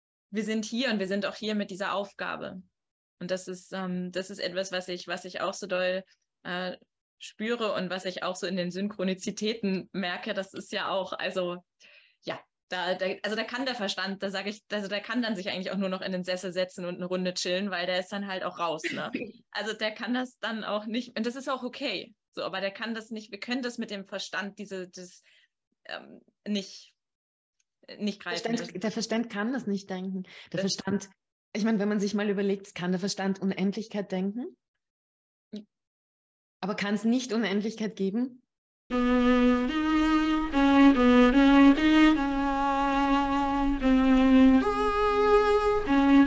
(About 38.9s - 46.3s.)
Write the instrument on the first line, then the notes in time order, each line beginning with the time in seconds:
viola
38.91 B3
39.68 D#4
40.53 C#4
40.95 B3
41.32 C#4
41.77 D#4
42.15 C#4
43.81 C4
44.61 G#4
45.86 C#4